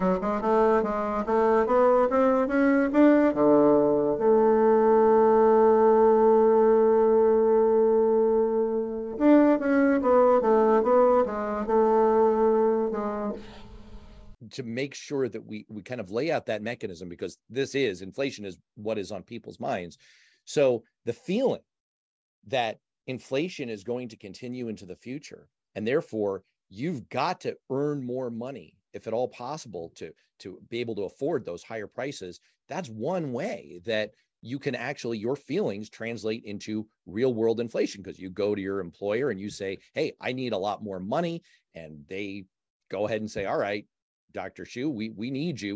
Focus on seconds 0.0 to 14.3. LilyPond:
\new Staff \with { instrumentName = "bassoon" } { \time 4/4 \tempo 4 = 144 fis8 gis8 a4 gis4 a4 | b4 c'4 cis'4 d'4 | d2 a2~ | a1~ |
a1~ | a2 d'4 cis'4 | b4 a4 b4 gis4 | a2. gis4 | }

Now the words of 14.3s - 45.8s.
to make sure that we we kind of lay out that mechanism because this is inflation is what is on people's minds. So the feeling that inflation is going to continue into the future, and therefore you've got to earn more money if at all possible to to be able to afford those higher prices that's one way that you can actually your feelings translate into real world inflation because you go to your employer and you say hey i need a lot more money and they go ahead and say all right dr hsu we we need you.